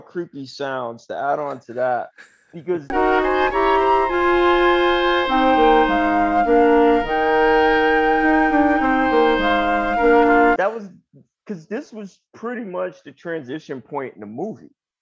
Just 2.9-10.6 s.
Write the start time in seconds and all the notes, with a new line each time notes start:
2.90 D#4 F#4 A#4 F#5
3.22 C5 G#5
3.50 E4 G4 C#5 A#5
3.79 C5
4.08 F4 G#5
5.27 C4 D#4 G5
5.55 A#3
5.88 G#3 F5
6.44 A#3 D4 A#4
7.02 D#3 D#4 G5
8.22 D#4
8.50 D4
8.79 C4 C5
9.10 A#3
9.37 G#3 F5
9.96 A#3 D4 A#4
10.26 F4